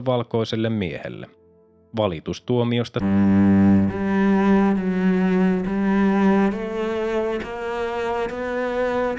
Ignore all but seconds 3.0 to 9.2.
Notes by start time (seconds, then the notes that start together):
3.00 G2
3.89 G3
4.76 F#3
5.66 G3
6.52 A3
7.42 A#3
8.29 B3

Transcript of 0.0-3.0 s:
valkoiselle miehelle. Valitustuomiosta